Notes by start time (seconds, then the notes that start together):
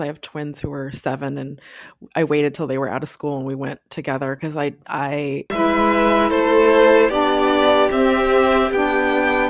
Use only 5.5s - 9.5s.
5.50 G#3 E4 B4 E5
6.30 A3 A4 C5
7.08 B3 D4 G4 D5
7.89 C4 E5
8.71 B3 D4 G5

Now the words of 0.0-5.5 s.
I have twins who are seven, and I waited till they were out of school and we went together because I, I,